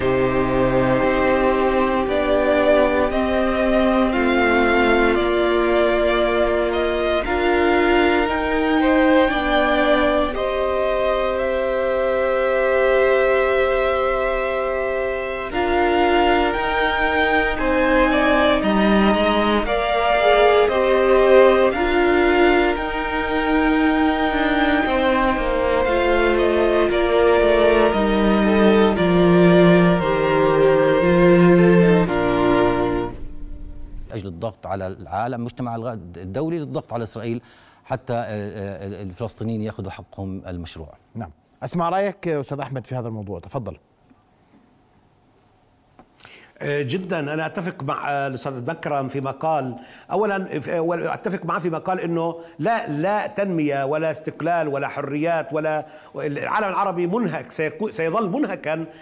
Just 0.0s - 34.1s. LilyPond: <<
  \new Staff \with { instrumentName = "violin" } { \time 4/4 \tempo 4 = 58 c''2 d''4 dis''4 | f''4 d''4. dis''8 f''4 | g''2 dis''4 e''4~ | e''2. f''4 |
g''4 gis''4 ais''4 f''4 | dis''4 f''4 g''2~ | g''4 f''8 dis''8 d''4 dis''4 | d''4 c''2 ais'4 | }
  \new Staff \with { instrumentName = "violin" } { \time 4/4 g'1 | f'2. ais'4~ | ais'8 c''8 d''4 c''2~ | c''2. ais'4~ |
ais'4 c''8 d''8 dis''4 d''4 | c''4 ais'2. | c''2 ais'4. a'8 | ais'2~ ais'8 a'8 f'4 | }
  \new Staff \with { instrumentName = "viola" } { \time 4/4 dis'2 d'4 c'4~ | c'4 ais2 f'4 | dis'4 d'4 g'2~ | g'2. f'4 |
dis'2. ais'8 gis'8 | g'4 f'4 dis'2~ | dis'4 f'2 dis'4 | f'4 g'4 f'8. dis'16 d'4 | }
  \new Staff \with { instrumentName = "cello" } { \time 4/4 c4 c'4 b4 c'4 | a4 ais2 d'4 | dis'4 b4 c'2~ | c'2. d'4 |
dis'4 c'4 g8 gis8 ais4 | c'4 d'4 dis'4. d'8 | c'8 ais8 a4 ais8 a8 g4 | f4 dis4 f4 ais,4 | }
>>